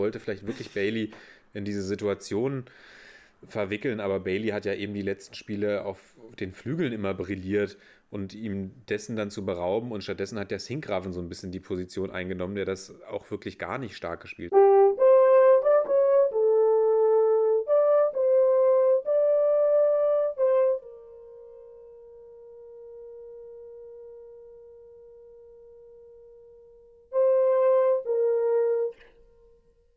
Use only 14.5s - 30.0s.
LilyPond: \new Staff \with { instrumentName = "horn" } { \time 4/4 \tempo 4 = 133 g'4 c''4. d''8 cis''4 | a'2. d''4 | c''2 d''2~ | d''4 c''4 ais'2~ |
ais'1~ | ais'1~ | ais'1 | c''2 ais'2 | }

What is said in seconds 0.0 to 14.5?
wollte vielleicht wirklich Bailey in diese Situation verwickeln, aber Bailey hat ja eben die letzten Spiele auf den Flügeln immer brilliert und ihm dessen dann zu berauben und stattdessen hat der Sinkgraven so ein bisschen die Position eingenommen, der das auch wirklich gar nicht stark gespielt